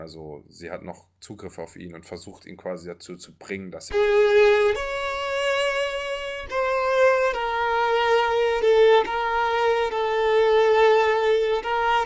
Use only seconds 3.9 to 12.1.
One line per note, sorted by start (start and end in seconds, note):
3.91 4.75 G#4
4.75 6.46 C#5
6.49 7.33 C5
7.33 8.61 A#4
8.61 9.04 A4
9.05 9.90 A#4
9.90 11.62 A4
11.63 12.05 A#4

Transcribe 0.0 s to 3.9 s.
Also sie hat noch Zugriff auf ihn und versucht ihn quasi dazu zu bringen, dass